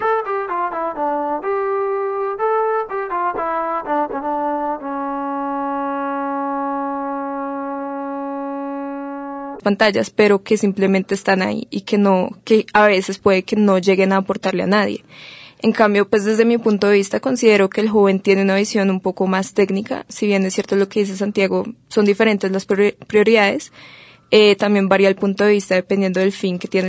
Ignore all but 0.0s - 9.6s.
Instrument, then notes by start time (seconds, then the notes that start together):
trombone
0.00 A4
0.25 G4
0.48 F4
0.71 E4
0.95 D4
1.42 G4
2.38 A4
2.89 G4
3.10 F4
3.36 E4
3.85 D4
4.11 C#4
4.21 D4
4.79 C#4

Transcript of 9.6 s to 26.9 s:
pantallas, pero que simplemente están ahí y que no, que a veces puede que no lleguen a aportarle a nadie. En cambio, pues desde mi punto de vista considero que el joven tiene una visión un poco más técnica, si bien es cierto lo que dice Santiago, son diferentes las prioridades, eh, también varía el punto de vista dependiendo del fin que tiene